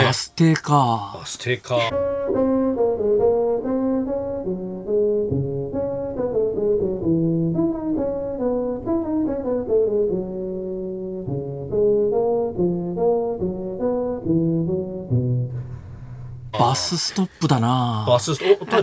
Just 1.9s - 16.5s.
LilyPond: \new Staff \with { instrumentName = "tuba" } { \time 4/4 \tempo 4 = 141 cis'4 c'4 ais8 gis8 ais4 | c'4 cis'4 fis4 gis4 | cis4 cis'4 b8 a8 gis8 fis8 | e4~ e16 e'8 dis'8 cis'4 b8.~ |
b16 e'8 dis'8 cis'8 b8 a8 gis8 fis8.~ | fis2 cis4 gis4 | ais4 f4 ais4 fis4 | b4 e4 fis4 b,4 | }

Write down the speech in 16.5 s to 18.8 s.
バスストップだな。バスストッ